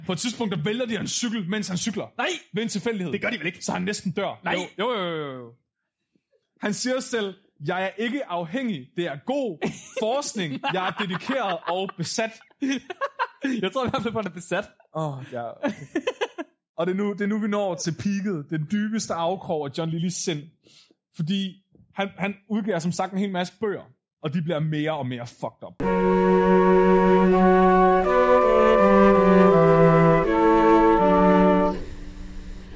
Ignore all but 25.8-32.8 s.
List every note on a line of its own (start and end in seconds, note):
25.80 28.04 F#3
25.80 28.79 F#4
25.80 27.28 A#4
25.80 27.30 C#5
27.29 28.03 C#5
27.29 28.03 F#5
28.03 28.41 B3
28.03 30.27 B4
28.03 29.50 D5
28.42 28.78 A3
28.78 29.15 G3
28.78 30.26 G4
29.16 29.52 F#3
29.50 30.23 E3
29.50 30.24 E5
30.23 30.97 A3
30.23 31.00 E4
30.23 31.76 A4
30.23 30.98 C#5
30.98 31.73 F#3
30.98 31.75 D4
30.98 31.72 D5